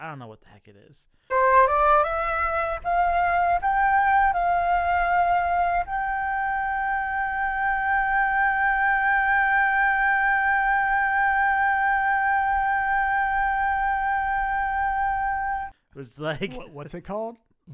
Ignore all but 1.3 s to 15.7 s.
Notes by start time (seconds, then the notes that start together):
1.30 C5
1.67 D5
2.03 E5
2.84 F5
3.61 G5
4.33 F5
5.86 G5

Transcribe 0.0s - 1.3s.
I don't know what the heck it is.